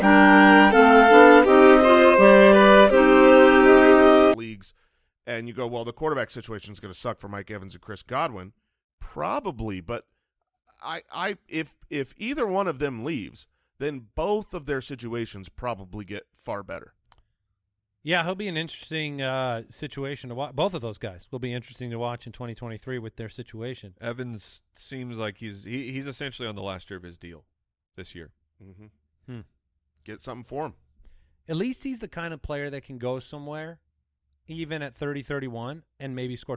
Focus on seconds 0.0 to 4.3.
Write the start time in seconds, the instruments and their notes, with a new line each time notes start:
0.00 bassoon G3, clarinet D4 G5, violin A#4
0.70 clarinet C4 F5, violin A4
0.77 bassoon A3
1.09 bassoon B3, clarinet D4
1.44 bassoon C4, clarinet D#4 D#5, violin G4
1.83 clarinet F4, violin C5
2.16 bassoon G3, clarinet G4 D5
2.52 violin B4
2.89 bassoon C4, clarinet D#4 C5, violin G4
3.65 clarinet D#5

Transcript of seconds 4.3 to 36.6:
leagues, and you go, well, the quarterback situation is going to suck for Mike Evans and Chris Godwin. Probably, but I, I, if if either one of them leaves, then both of their situations probably get far better. Yeah, he'll be an interesting uh, situation to watch. Both of those guys will be interesting to watch in 2023 with their situation. Evans seems like he's he, he's essentially on the last year of his deal this year. Mm-hmm. Hmm. Get something for him. At least he's the kind of player that can go somewhere, even at 30, 31, and maybe score